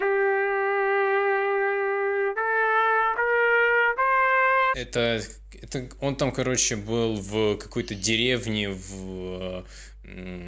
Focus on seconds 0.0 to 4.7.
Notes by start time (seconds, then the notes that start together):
0.00 G4
2.36 A4
3.17 A#4
3.97 C5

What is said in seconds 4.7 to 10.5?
Это, это он там, короче, был в какой-то деревне в